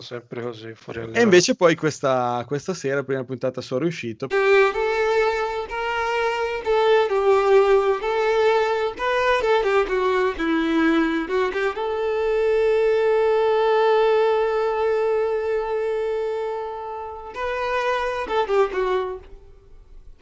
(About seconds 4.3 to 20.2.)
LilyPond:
\new Staff \with { instrumentName = "violin" } { \time 4/4 \tempo 4 = 129 g'4 a'2 ais'4~ | ais'4 a'4 g'2 | a'2 b'4 a'8 g'8 | fis'4 e'2 fis'8 g'8 |
a'1~ | a'1~ | a'1 | b'2 a'8 g'8 fis'4 | }